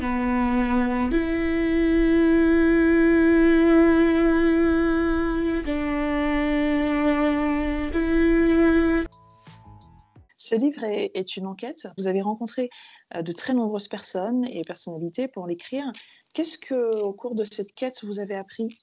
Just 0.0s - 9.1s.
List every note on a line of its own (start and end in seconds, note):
0.00 1.11 B3
1.11 5.64 E4
5.64 7.91 D4
7.92 9.06 E4